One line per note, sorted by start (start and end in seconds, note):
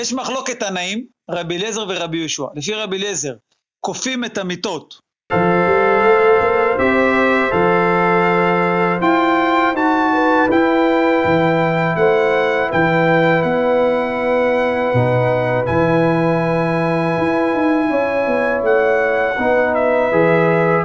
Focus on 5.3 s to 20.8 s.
5.30 5.65 F3
5.30 6.77 A4
5.30 10.11 C5
5.30 6.78 F5
5.65 6.02 G3
6.02 6.39 A3
6.40 6.77 A#3
6.78 7.52 C4
6.78 7.50 G4
6.78 7.52 E5
7.50 9.01 F3
7.50 8.98 A4
7.50 9.00 F5
9.00 9.72 E4
9.00 9.74 F4
9.00 9.75 G5
9.72 10.46 D#4
9.72 10.49 F#4
9.72 10.50 A5
10.13 11.98 B4
10.49 11.23 E4
10.49 14.95 E4
10.49 11.95 G5
11.24 11.95 E3
11.95 12.69 A3
11.95 12.69 C5
11.95 12.70 F#5
12.69 13.43 E3
12.69 17.87 B4
12.69 13.42 G5
13.42 14.91 B3
13.42 15.64 F#5
14.93 15.67 B2
14.93 15.65 D#4
15.65 17.17 E3
15.65 19.35 E4
15.65 18.62 G#5
17.17 17.53 E4
17.53 17.90 D#4
17.90 18.26 C#4
17.90 19.38 C#5
18.26 18.62 B3
18.62 19.36 A3
18.62 19.74 F#5
19.38 20.11 B3
19.38 20.12 D#4
19.38 20.85 B4
19.74 20.85 E5
20.11 20.85 E3
20.11 20.85 G#4